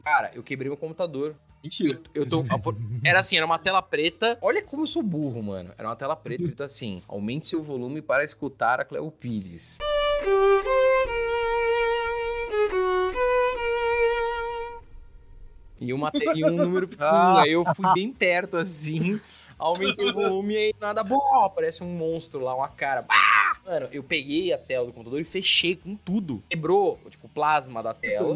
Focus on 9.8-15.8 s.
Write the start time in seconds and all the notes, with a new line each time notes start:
9.80 D5
10.24 G4
10.65 C5
11.06 A#4
12.49 G#4
12.71 F#4
13.13 B4
13.54 A#4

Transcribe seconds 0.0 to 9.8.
Cara, eu quebrei meu computador. Mentira. Eu tô. Era assim, era uma tela preta. Olha como eu sou burro, mano. Era uma tela preta escrito assim: aumente seu volume para escutar a Cleo Pires.